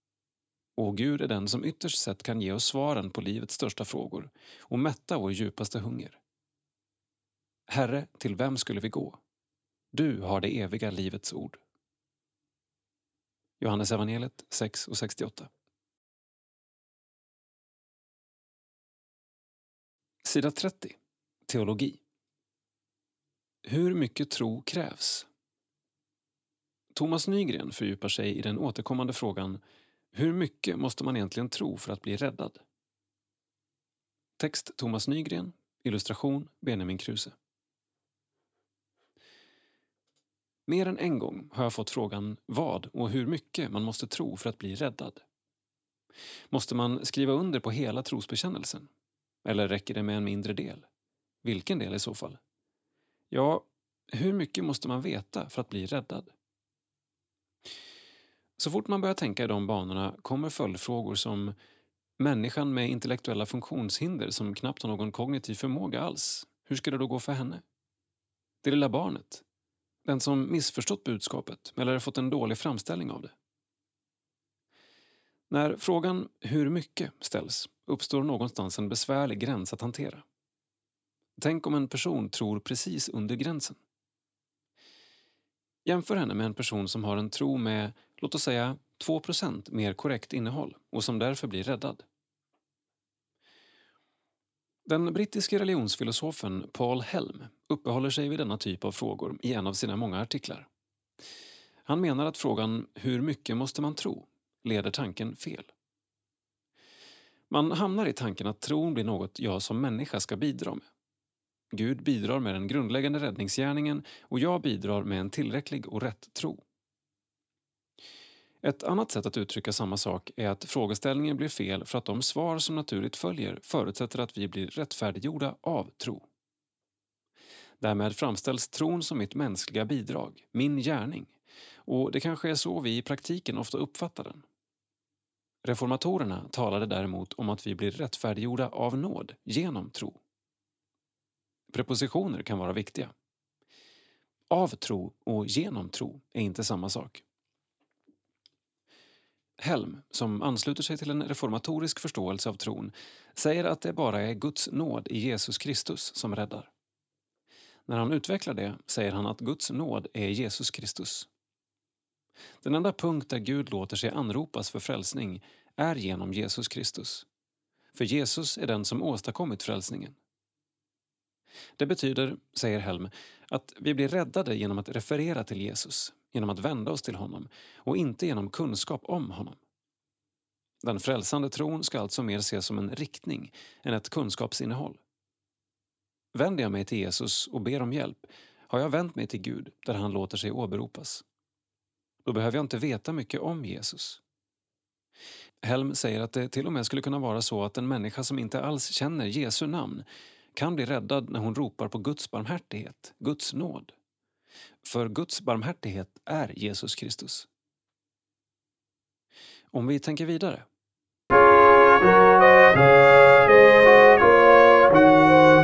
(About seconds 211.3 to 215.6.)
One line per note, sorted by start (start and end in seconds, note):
211.30 212.01 C#4
211.30 212.01 F4
211.30 212.01 G#4
211.30 212.40 C#5
212.01 212.73 F#3
212.01 212.74 F#4
212.01 212.38 A#4
212.38 212.75 C5
212.38 212.75 D#5
212.74 213.46 C#3
212.74 213.83 G#4
212.74 213.47 C#5
212.74 213.48 F5
213.46 214.19 G#3
213.46 214.19 C5
213.46 214.17 D#5
213.84 214.19 F#4
214.17 214.90 A#3
214.17 214.91 F4
214.17 214.89 C#5
214.17 215.27 C#5
214.90 215.62 D#3
214.90 215.64 F#4
214.90 215.64 F#5
215.27 215.63 C5